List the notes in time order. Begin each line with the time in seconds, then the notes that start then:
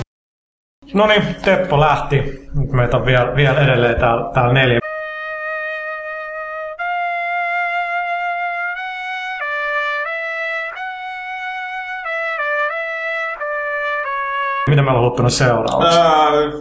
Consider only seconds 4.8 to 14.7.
4.81 D#5
6.78 F5
8.75 F#5
9.40 D5
10.05 E5
10.75 F#5
12.04 E5
12.38 D5
12.69 E5
13.39 D5
14.04 C#5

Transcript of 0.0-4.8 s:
No niin, Teppo lähti. Nyt meitä on vielä, vielä edelleen täällä, täällä neljä.